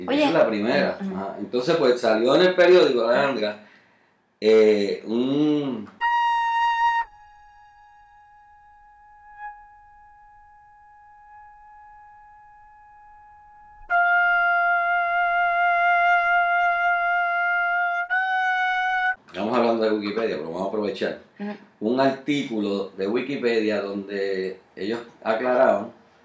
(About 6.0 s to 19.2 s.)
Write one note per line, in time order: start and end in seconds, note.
6.00 7.04 A#5
7.04 13.88 G#5
13.89 18.09 F5
18.09 19.14 F#5